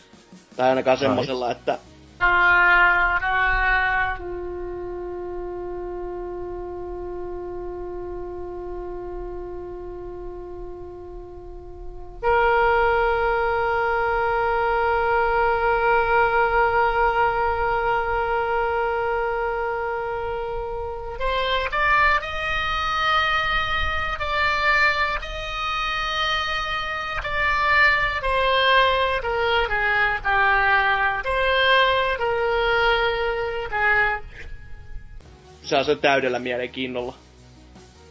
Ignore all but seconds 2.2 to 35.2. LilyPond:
\new Staff \with { instrumentName = "oboe" } { \time 4/4 \tempo 4 = 60 f'4 fis'4 f'2~ | f'1~ | f'2 ais'2~ | ais'1~ |
ais'2. c''8 d''8 | dis''2 d''4 dis''4~ | dis''4 d''4 c''4 ais'8 gis'8 | g'4 c''4 ais'4. gis'8 | }